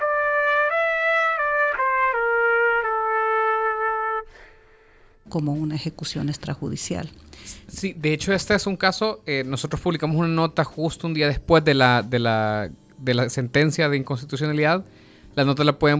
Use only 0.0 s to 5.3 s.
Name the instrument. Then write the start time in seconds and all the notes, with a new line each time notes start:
trumpet
0.00 D5
0.70 E5
1.37 D5
1.77 C5
2.13 A#4
2.82 A4